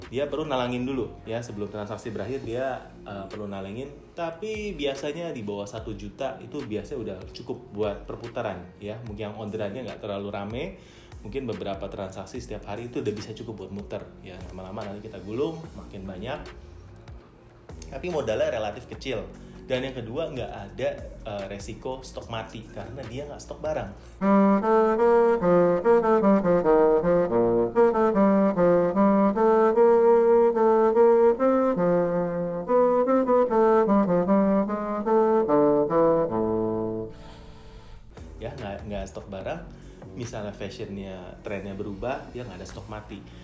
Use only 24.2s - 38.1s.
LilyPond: \new Staff \with { instrumentName = "bassoon" } { \time 4/4 \tempo 4 = 149 g4 a4 ais4 f4 | ais8 a8 g8 f8 dis4 f8. ais,16~ | ais,8. ais8 a8 g4 f4 g16~ | g8. a4 ais2 a16~ |
a8. ais4 c'4 f4~ f16~ | f4 b4 c'8 b8 a4 | g8 f8 g4 gis4 a4 | d4 e4 a,2 | }